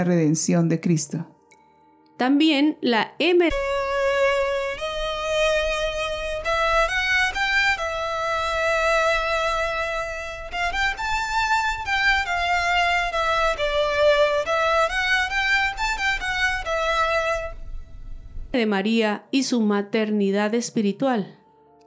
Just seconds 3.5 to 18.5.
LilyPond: \new Staff \with { instrumentName = "violin" } { \time 4/4 \tempo 4 = 137 cis''2. dis''4~ | dis''2~ dis''8. e''4 fis''16~ | fis''8. g''4 e''2~ e''16~ | e''1 |
f''8 g''8 a''2 g''4 | f''2 e''4 d''4~ | d''4 e''4 fis''4 g''4 | a''8 g''8 fis''4 e''2 | }